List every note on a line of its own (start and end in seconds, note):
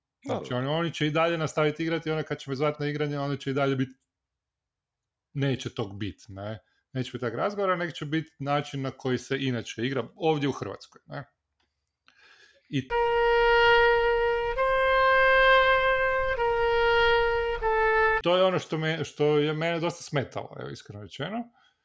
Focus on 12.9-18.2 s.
12.90 14.56 A#4
14.56 16.37 C5
16.37 17.58 A#4
17.61 18.21 A4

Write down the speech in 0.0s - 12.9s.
Znači, oni, oni će i dalje nastaviti igrati, ono kad će me zvati na igranje, oni će i dalje biti, neće tog biti, ne. Neće biti tak razgovora, nego će biti način na koji se inače igra ovdje u Hrvatskoj, ne. I